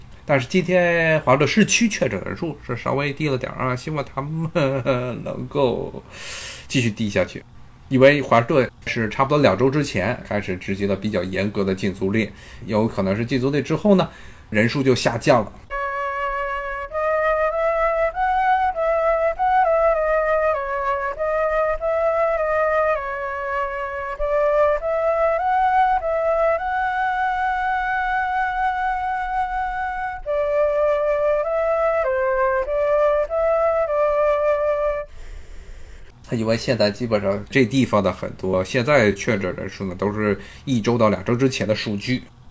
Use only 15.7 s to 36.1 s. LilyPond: \new Staff \with { instrumentName = "flute" } { \time 4/4 \tempo 4 = 99 cis''2 dis''4 e''4 | fis''4 e''4 fis''8 e''8 dis''4 | cis''4 dis''4 e''4 dis''4 | cis''2 d''4 e''4 |
fis''4 e''4 fis''2~ | fis''1 | d''2 e''4 c''4 | d''4 e''4 d''2 | }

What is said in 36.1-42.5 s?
他因为现在基本上这地方的很多现在确诊人数呢，都是一周到两周之前的数据，